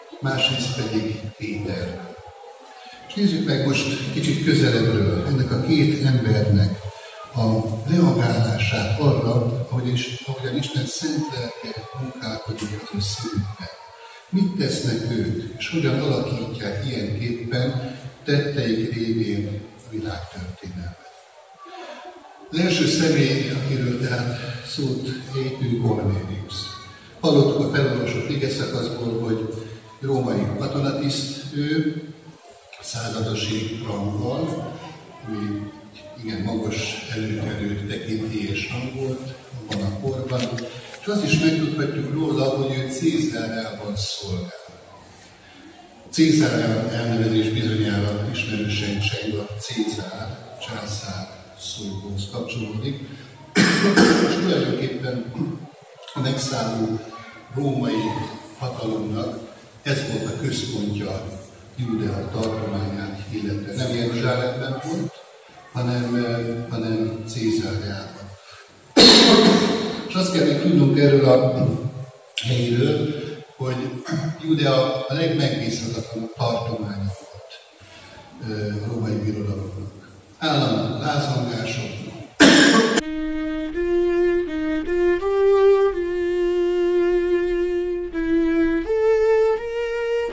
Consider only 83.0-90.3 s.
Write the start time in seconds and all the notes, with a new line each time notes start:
83.00 D#4
83.74 F4
84.47 D#4
84.86 F4
85.20 G4
85.92 F4
88.12 E4
88.85 A4
89.58 A#4